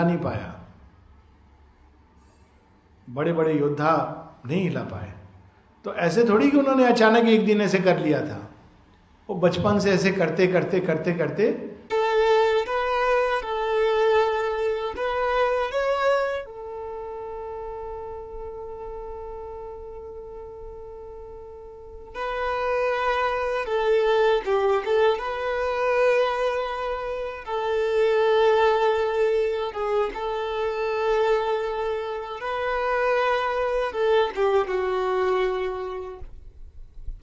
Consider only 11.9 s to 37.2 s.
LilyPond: \new Staff \with { instrumentName = "violin" } { \time 4/4 \tempo 4 = 79 a'4 b'4 a'2 | b'4 cis''4 a'2~ | a'1~ | a'4. b'2 a'8~ |
a'8 g'8 a'8 b'2~ b'8~ | b'8 a'2. gis'8 | a'2. b'4~ | b'4 a'8 g'8 fis'2 | }